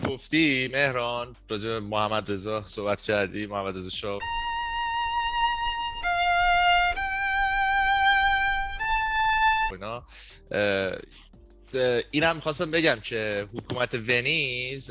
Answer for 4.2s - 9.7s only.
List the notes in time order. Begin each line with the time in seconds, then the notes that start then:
4.20 A#5
6.02 F5
6.95 G5
8.79 A5